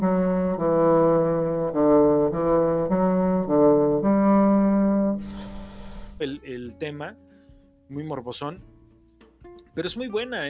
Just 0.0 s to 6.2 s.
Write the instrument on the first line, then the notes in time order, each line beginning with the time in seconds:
bassoon
0.00 F#3
0.57 E3
1.73 D3
2.31 E3
2.88 F#3
3.46 D3
4.01 G3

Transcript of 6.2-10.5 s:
el, el, tema, muy morbosón, pero es muy buena,